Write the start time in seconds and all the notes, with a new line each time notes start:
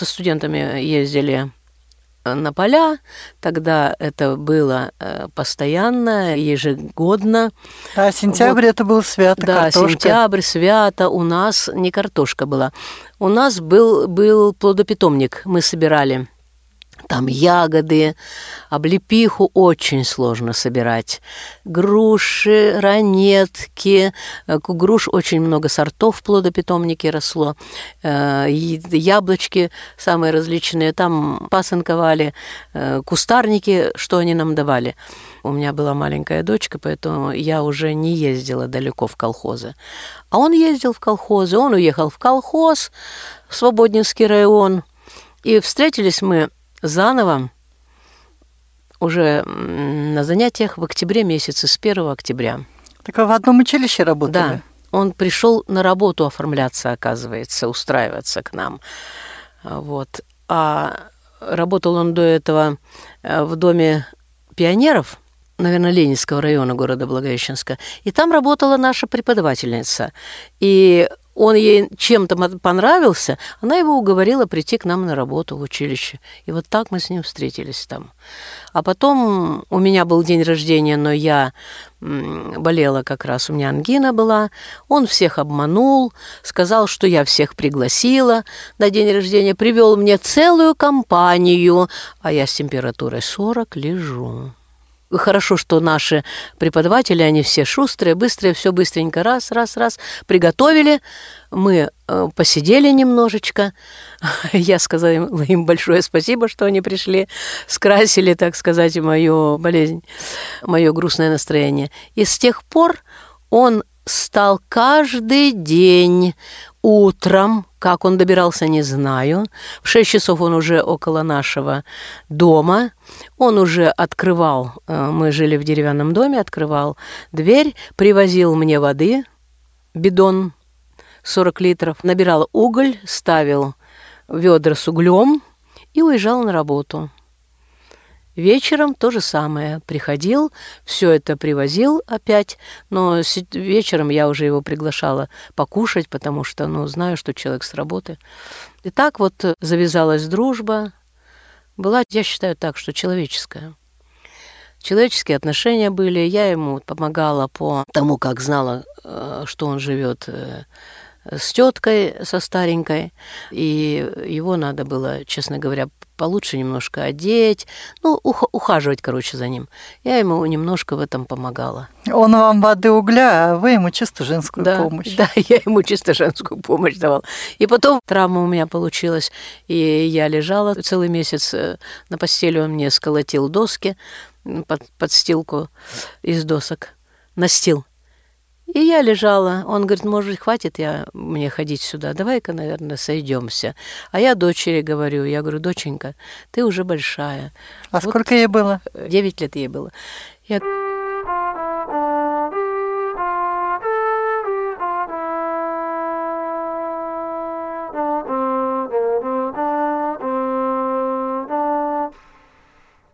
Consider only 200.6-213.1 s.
200.60 G4
201.26 F4
201.55 E4
201.91 D4
202.51 G4
203.16 F4
203.81 A4
204.44 G4
204.79 F4
205.08 E4
207.93 D4
208.27 C4
208.89 A#3
209.21 C4
209.55 D4
210.21 C4
211.47 D4